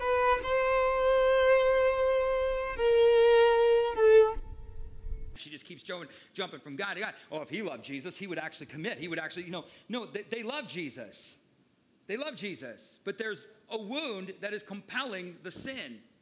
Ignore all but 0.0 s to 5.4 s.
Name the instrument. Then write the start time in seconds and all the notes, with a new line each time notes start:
violin
0.00 B4
0.43 C5
2.76 A#4
3.94 A4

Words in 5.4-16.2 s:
She just keeps jumping from guy to guy. Oh, if he loved Jesus, he would actually commit. He would actually, you know, no, they, they love Jesus. They love Jesus, but there's a wound that is compelling the sin.